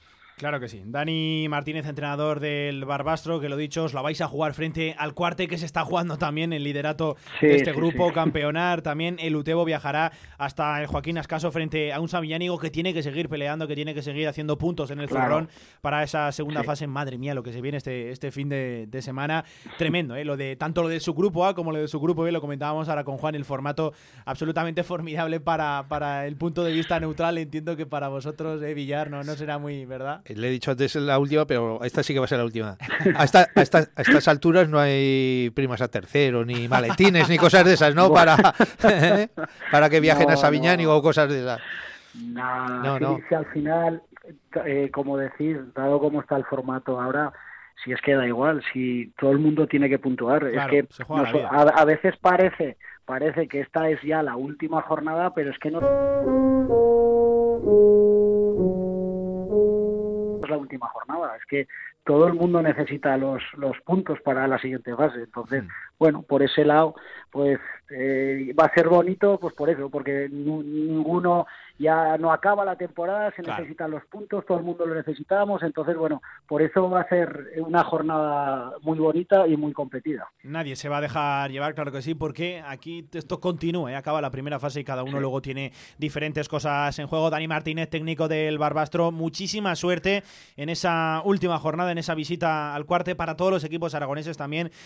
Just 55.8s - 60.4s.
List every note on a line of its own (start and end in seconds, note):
55.80 56.25 C#4
56.25 56.69 C4
56.69 57.61 A#3
57.65 58.57 G#3
58.57 59.49 F#3
59.49 60.41 G#3